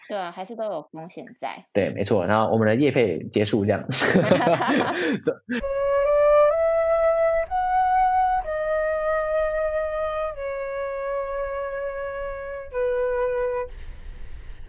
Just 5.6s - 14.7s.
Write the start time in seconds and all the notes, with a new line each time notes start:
5.60 C#5
6.05 D5
6.50 E5
7.48 F#5
8.43 D#5
10.34 C#5
12.72 B4